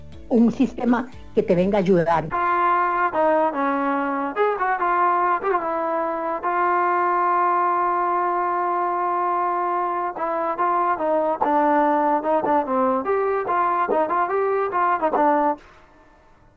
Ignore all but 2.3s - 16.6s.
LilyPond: \new Staff \with { instrumentName = "trombone" } { \time 4/4 \tempo 4 = 145 f'2 dis'4 cis'4~ | cis'4 gis'8 fis'8 f'4. g'16 f'16 | e'2 f'2~ | f'1~ |
f'2. e'4 | f'4 dis'4 d'2 | dis'8 d'8 c'4 g'4 f'4 | dis'8 f'8 g'4 f'8. dis'16 d'4 | }